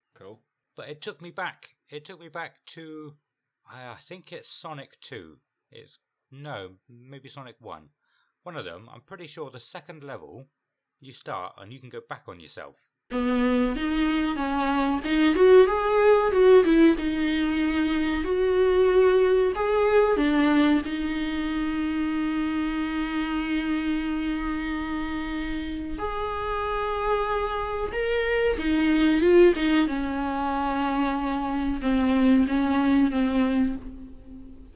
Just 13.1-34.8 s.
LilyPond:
\new Staff \with { instrumentName = "viola" } { \time 4/4 \tempo 4 = 93 b4 dis'4 cis'4 dis'8 fis'8 | gis'4 fis'8 e'8 dis'2 | fis'2 gis'4 d'4 | dis'1~ |
dis'1 | gis'2. ais'4 | dis'4 f'8 dis'8 cis'2~ | cis'4 c'4 cis'4 c'4 | }